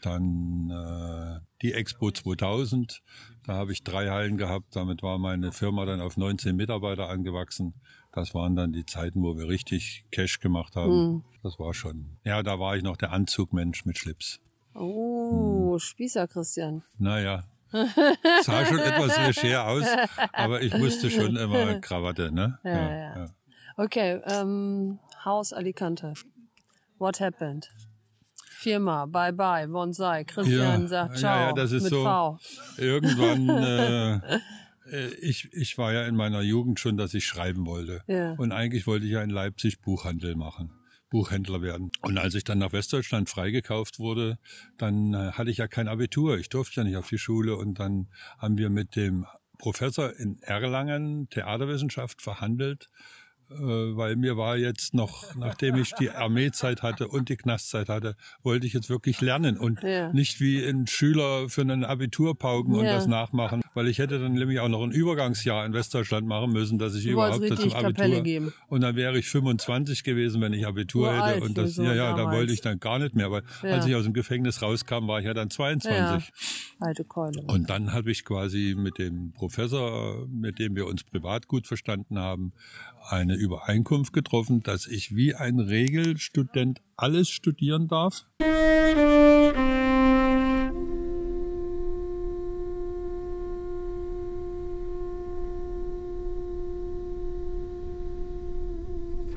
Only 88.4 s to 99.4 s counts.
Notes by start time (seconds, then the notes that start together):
88.40 D#4
88.95 D4
89.54 C4
90.69 F4